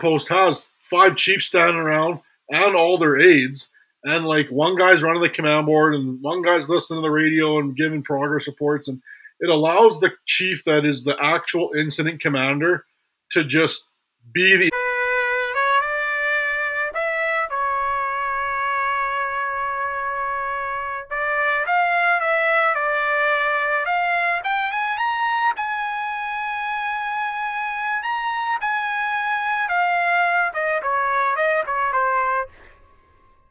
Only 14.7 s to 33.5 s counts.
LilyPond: \new Staff \with { instrumentName = "trumpet" } { \time 4/4 \tempo 4 = 108 b'4. cis''8 d''2 | e''4 cis''2.~ | cis''2.~ cis''8 d''8~ | d''8 f''4 e''4 d''4.~ |
d''8 f''4 g''8 gis''8 ais''4 gis''8~ | gis''1 | ais''4 gis''2 f''4~ | f''8 dis''8 cis''4 dis''8 cis''8 c''4 | }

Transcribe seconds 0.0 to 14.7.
post has five chiefs standing around and all their aides, and like one guy's running the command board and one guy's listening to the radio and giving progress reports, and it allows the chief that is the actual incident commander to just be the